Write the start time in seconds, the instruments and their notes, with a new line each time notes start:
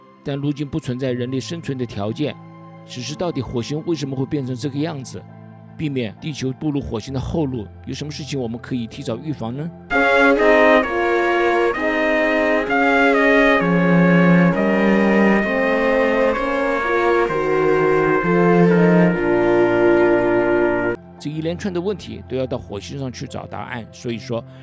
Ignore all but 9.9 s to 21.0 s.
9.90 cello C#4, horn C#4, viola G#4, trumpet F5
10.36 cello C4, horn D#4, trumpet D#5
10.82 cello A#3, horn F4, viola A#4, trumpet C#5
11.73 cello C4, horn D#4, viola G#4, trumpet D#5
12.66 horn C#4, cello C#4, trumpet F5
13.14 trumpet D#5
13.60 cello F3, trumpet C#5
14.51 cello G3, viola A#4, trumpet D#5
15.43 cello A3, horn C4, viola C5
16.32 cello A#3, horn C#4, trumpet C#5
16.83 horn F4, viola A#4
17.28 cello D#3, horn F#4, trumpet C5
18.23 cello F3, horn F4, viola A4
18.68 horn D#4, trumpet A#4
19.12 cello A#2, horn D4, viola F4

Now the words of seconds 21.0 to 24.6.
这一连串的问题都要到火星上去找答案。所以说，